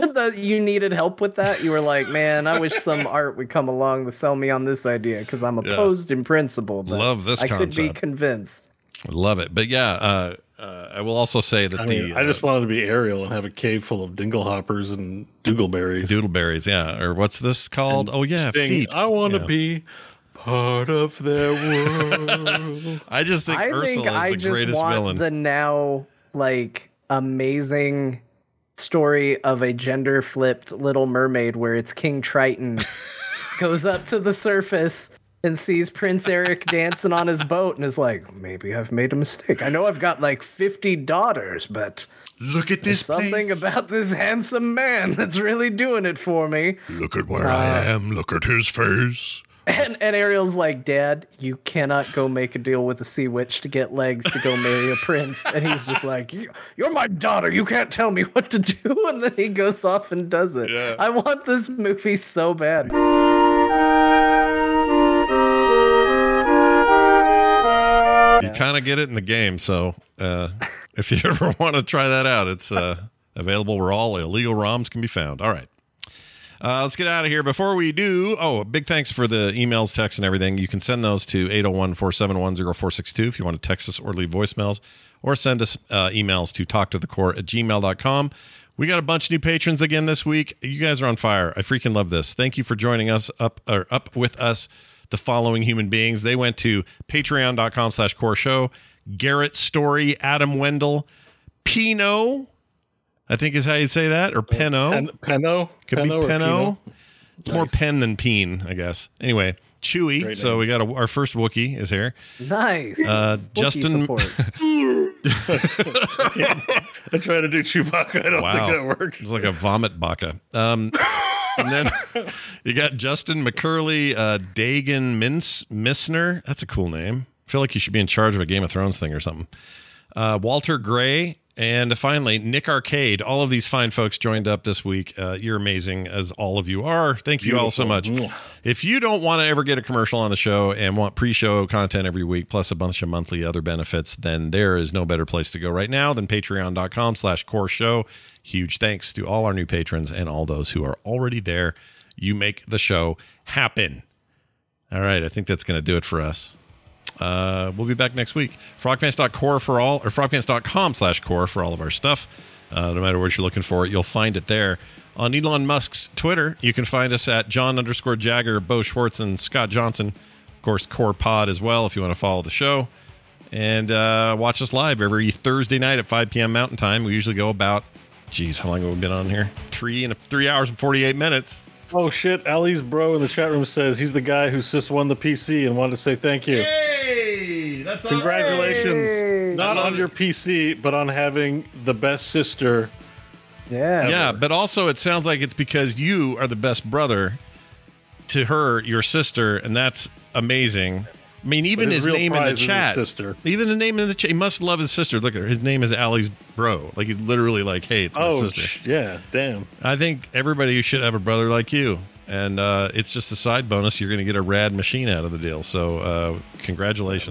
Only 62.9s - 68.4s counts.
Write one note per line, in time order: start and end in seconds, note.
62.90 63.69 D4
62.90 63.70 F4
62.90 65.27 A#4
62.90 63.69 A#5
63.69 64.86 D#4
63.69 64.48 G5
64.48 66.04 A#5
64.86 65.26 D4
64.86 65.25 F4
65.27 65.67 C4
65.27 66.45 G4
65.27 66.44 D#5
65.67 66.06 A#3
66.04 66.45 C4
66.04 66.83 G#5
66.44 66.85 D4
66.44 66.84 F4
66.44 67.23 A#4
66.86 67.61 D#4
66.86 67.24 G4
66.86 67.63 G5
67.24 67.63 G#4
67.24 68.03 D#5
67.61 68.40 A#3
67.61 68.40 A#4
67.61 68.40 F5
68.04 68.40 D5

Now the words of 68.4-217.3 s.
You kind of get it in the game. So uh, if you ever want to try that out, it's uh, available where all illegal ROMs can be found. All right. Uh, let's get out of here. Before we do, oh, big thanks for the emails, texts, and everything. You can send those to 801 471 0462 if you want to text us or leave voicemails, or send us uh, emails to talktothecore at gmail.com. We got a bunch of new patrons again this week. You guys are on fire. I freaking love this. Thank you for joining us up or up with us. The following human beings. They went to patreon.com slash core show. Garrett Story, Adam Wendell, Pino, I think is how you'd say that, or Peno. Pen- Peno? Could Peno be or Peno. Pino? It's more pen than peen, I guess. Anyway, Chewy. Great So name. we got a, our first Wookie is here. Nice. Uh, Justin. I tried to do Chewbacca. I don't Wow, think that worked. It's like a vomit baka. Um, and then you got Justin McCurley, uh, Dagan Mince Missner. That's a cool name. I feel like you should be in charge of a Game of Thrones thing or something. Uh, Walter Gray, and finally Nick Arcade. All of these fine folks joined up this week. Uh, you're amazing, as all of you are. Thank you all so much. Beautiful. If you don't want to ever get a commercial on the show and want pre-show content every week, plus a bunch of monthly other benefits, then there is no better place to go right now than patreon.com slash core show. Huge thanks to all our new patrons and all those who are already there. You make the show happen. All right, I think that's going to do it for us. Uh, we'll be back next week. Frogpants.core for all, or frogpants.com slash core for all of our stuff. Uh, no matter what you're looking for, you'll find it there. On Elon Musk's Twitter, you can find us at John underscore Jagger, Bo Schwartz, and Scott Johnson. Of course, Core Pod as well if you want to follow the show. And uh, watch us live every Thursday night at 5 p.m. Mountain Time. We usually go about, geez, how long have we been on here? Three and three hours and 48 minutes. Oh shit! Ali's bro in the chat room says he's the guy who just won the PC and wanted to say thank you. Hey, that's Congratulations! Hey. Not I love on your. PC, but on having the best sister Yeah. Yeah, but also it sounds like it's because you are the best brother to her, your sister, and that's amazing. I mean, even his his, name in the prize is his chat, sister. even the name in the chat, he must love his sister. Look at her; his name is Allie's bro. Like he's literally like, "Hey, it's my Oh, sister." sh- yeah, damn. I think everybody should have a brother like you, and uh, it's just a side bonus. You're going to get a rad machine out of the deal. So, uh, congratulations.